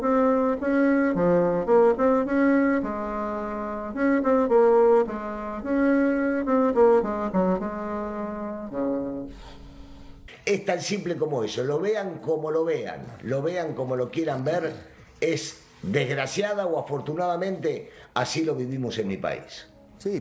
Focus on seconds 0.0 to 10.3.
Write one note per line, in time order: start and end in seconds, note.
0.00 0.56 C4
0.60 1.14 C#4
1.14 1.65 F3
1.65 1.93 A#3
1.97 2.25 C4
2.25 2.81 C#4
2.82 3.93 G#3
3.93 4.21 C#4
4.23 4.48 C4
4.48 5.04 A#3
5.06 5.62 G#3
5.62 6.45 C#4
6.45 6.73 C4
6.74 7.02 A#3
7.02 7.30 G#3
7.32 7.59 F#3
7.59 8.69 G#3
8.69 9.25 C#3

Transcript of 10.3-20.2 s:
Es tan simple como eso. Lo vean como lo vean, lo vean como lo quieran ver, es Desgraciada o afortunadamente, así lo vivimos en mi país. Sí,